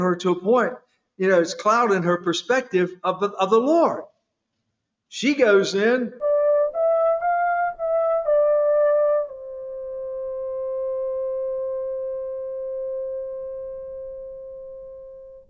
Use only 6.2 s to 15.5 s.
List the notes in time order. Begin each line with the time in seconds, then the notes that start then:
6.20 D5
6.73 E5
7.21 F5
7.78 E5
8.25 D5
9.28 C5